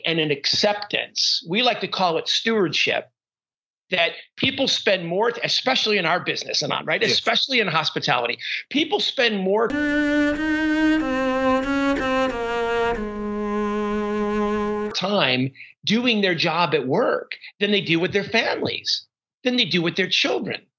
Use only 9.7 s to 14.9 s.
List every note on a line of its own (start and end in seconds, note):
9.70 10.35 D4
10.36 11.00 D#4
11.00 11.63 C4
11.63 11.96 C#4
11.99 12.30 C4
12.30 12.95 A#3
12.95 14.91 G#3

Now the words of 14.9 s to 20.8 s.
time doing their job at work than they do with their families than they do with their children